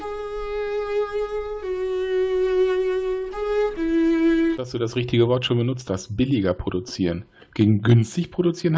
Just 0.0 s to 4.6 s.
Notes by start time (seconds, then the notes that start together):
0.00 G#4
1.62 F#4
3.32 G#4
3.77 E4